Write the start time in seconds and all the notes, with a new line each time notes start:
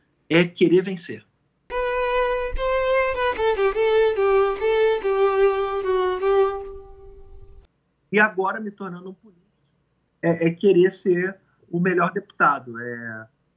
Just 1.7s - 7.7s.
1.70 B4
2.56 C5
3.14 B4
3.37 A4
3.56 G4
3.75 A4
4.16 G4
4.60 A4
5.02 G4
5.83 F#4
6.20 G4